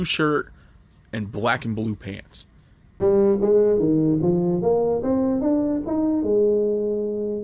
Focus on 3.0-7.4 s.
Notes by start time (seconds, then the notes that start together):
3.00 G3
3.41 G#3
3.79 D#3
4.22 F3
4.62 A#3
5.02 C4
5.41 D4
5.86 D#4
6.22 G#3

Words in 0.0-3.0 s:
shirt, and black and blue pants